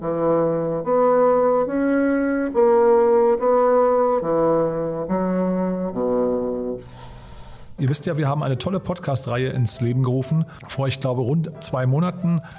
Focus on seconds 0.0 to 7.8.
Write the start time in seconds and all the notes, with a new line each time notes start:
0.00 E3
0.83 B3
1.66 C#4
2.54 A#3
3.38 B3
4.21 E3
5.08 F#3
5.92 B2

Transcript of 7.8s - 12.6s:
Ihr wisst ja, wir haben eine tolle Podcast-Reihe ins Leben gerufen, vor, ich glaube, rund zwei Monaten.